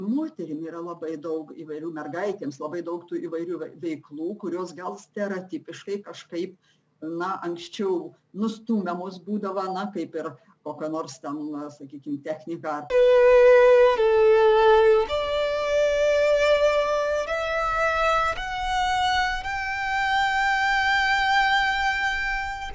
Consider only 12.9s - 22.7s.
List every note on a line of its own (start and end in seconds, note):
12.90 13.97 B4
13.97 15.06 A4
15.08 17.26 D5
17.26 18.35 E5
18.36 19.43 F#5
19.43 22.70 G5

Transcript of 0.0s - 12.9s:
moterim yra labai daug įvairių mergaitėms labai daug tų įvairių veiklų kurios gal stereotipiškai kažkaip na anksčiau nustumiamos būdavo na kaip ir kokia nors ten sakykim technika ar